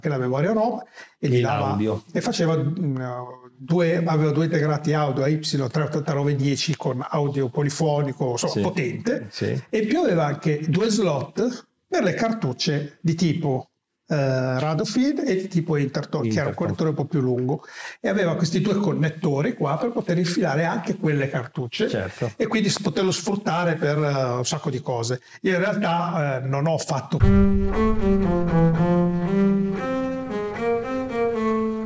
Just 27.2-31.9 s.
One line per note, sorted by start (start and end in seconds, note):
27.21 27.72 G3
27.74 27.99 A3
27.99 28.23 G3
28.23 28.49 F3
28.50 28.76 E3
28.77 29.25 F3
29.25 29.77 G3
29.79 30.29 C4
30.29 30.55 G#3
30.57 30.83 A#3
30.83 31.09 C4
31.09 31.34 A#3
31.34 31.86 A3